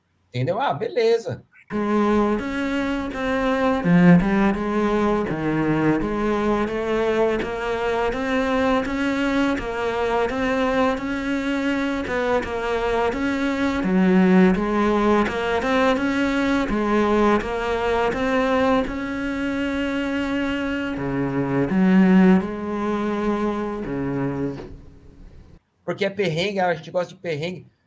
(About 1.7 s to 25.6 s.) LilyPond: \new Staff \with { instrumentName = "cello" } { \time 4/4 \tempo 4 = 84 gis4 cis'4 c'4 f8 g8 | gis4 dis4 gis4 a4 | ais4 c'4 cis'4 ais4 | c'4 cis'4. b8 ais4 |
cis'4 fis4 gis4 ais8 c'8 | cis'4 gis4 ais4 c'4 | cis'2. cis4 | fis4 gis2 cis4 | }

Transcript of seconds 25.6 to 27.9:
Porque é perrengue, ah, a gente gosta de perrengue.